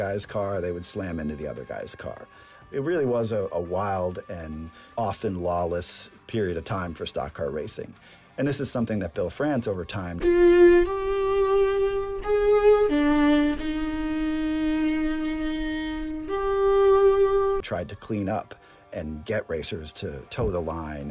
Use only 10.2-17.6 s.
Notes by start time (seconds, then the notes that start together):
10.22 F4
10.85 G4
12.23 G#4
12.89 D4
13.58 D#4
16.28 G4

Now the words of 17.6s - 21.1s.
tried to clean up and get racers to toe the line